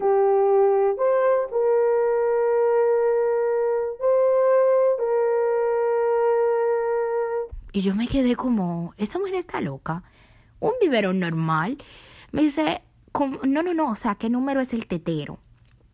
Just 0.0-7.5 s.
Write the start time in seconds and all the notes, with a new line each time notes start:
0.00 G4
0.97 C5
1.51 A#4
3.99 C5
4.98 A#4